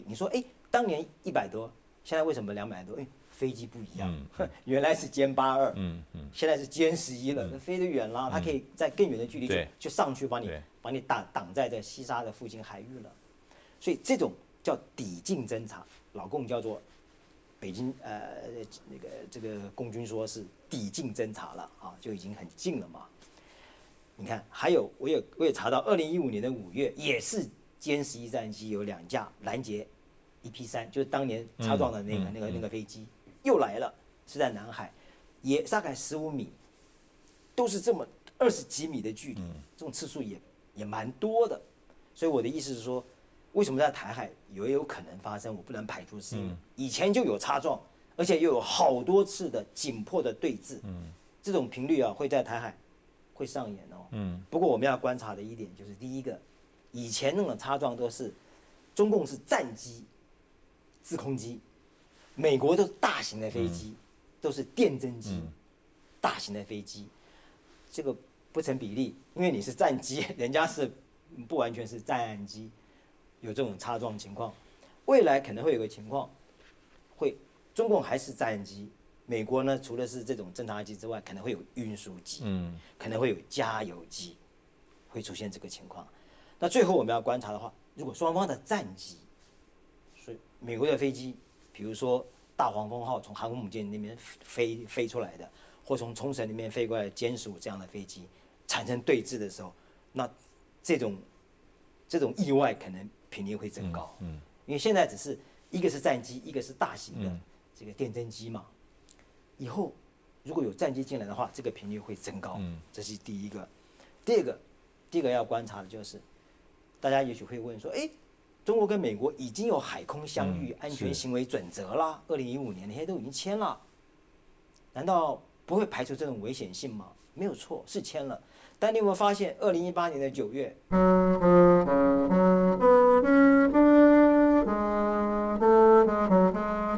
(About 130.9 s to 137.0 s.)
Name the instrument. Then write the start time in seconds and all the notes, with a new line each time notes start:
bassoon
130.91 F#3
131.40 F3
131.85 C#3
132.28 F#3
132.79 B3
133.21 C#4
133.72 D4
134.65 G#3
135.59 A3
136.05 G#3
136.28 F#3
136.52 G#3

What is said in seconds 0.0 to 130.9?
你说，哎，当年一百多，现在为什么两百多？哎，飞机不一样，原来是歼八二，嗯嗯，现在是歼十一了，飞得远了，它可以在更远的距离就就上去把你把你挡挡在这西沙的附近海域了。所以这种叫抵近侦察，老共叫做北京呃那个这个共军说是抵近侦察了啊，就已经很近了嘛。你看，还有我也我也查到，二零一五年的五月也是歼十一战机有两架拦截，E P 三就是当年擦撞的那个那个那个飞机 又来了，是在南海，也大概十五米，都是这么二十几米的距离，这种次数也也蛮多的。所以我的意思是说，为什么在台海也有可能发生？我不能排除是以前就有擦撞，而且又有好多次的紧迫的对峙，这种频率啊会在台海。会上演哦，嗯，不过我们要观察的一点就是，第一个，以前那种擦撞都是中共是战机、制空机，美国都是大型的飞机，都是电侦机，大型的飞机，这个不成比例，因为你是战机，人家是不完全是战机，有这种擦撞情况，未来可能会有个情况，会中共还是战机。美国呢，除了是这种侦察机之外，可能会有运输机，嗯，可能会有加油机，会出现这个情况。那最后我们要观察的话，如果双方的战机，所以美国的飞机，比如说大黄蜂号从航空母舰那边飞飞出来的，或从冲绳那边飞过来歼十五这样的飞机产生对峙的时候，那这种这种意外可能频率会增高，嗯，因为现在只是一个是战机，一个是大型的这个电侦机嘛。以后如果有战机进来的话，这个频率会增高。嗯，这是第一个。第二个，第二个要观察的就是，大家也许会问说：，哎，中国跟美国已经有海空相遇安全行为准则啦，二零一五年那些都已经签了，难道不会排除这种危险性吗？没有错，是签了。但你有没有发现，二零一八年的九月